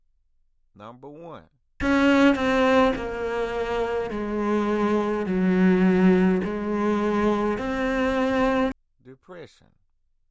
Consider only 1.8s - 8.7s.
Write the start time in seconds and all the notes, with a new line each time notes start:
1.81 C#4
2.35 C4
2.95 A#3
4.10 G#3
5.26 F#3
6.44 G#3
7.57 C4